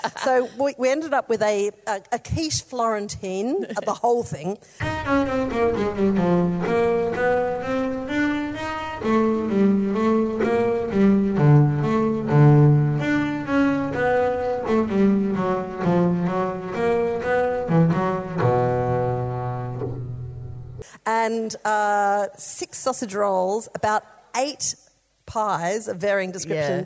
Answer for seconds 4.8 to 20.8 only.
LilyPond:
\new Staff \with { instrumentName = "double bass" } { \time 4/4 \tempo 4 = 128 dis'8 cis'8 c'8 ais8 gis8 g8 f4 | ais4 b4 c'4 d'4 | dis'4 a4 g4 a4 | ais4 g4 d4 a4 |
d4. d'4 cis'4 b8~ | b4 a8 g4 fis4 f8~ | f8 fis4 ais4 b4 e8 | fis4 b,2. | }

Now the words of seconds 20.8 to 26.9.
and uh, six sausage rolls, about eight pies of varying description.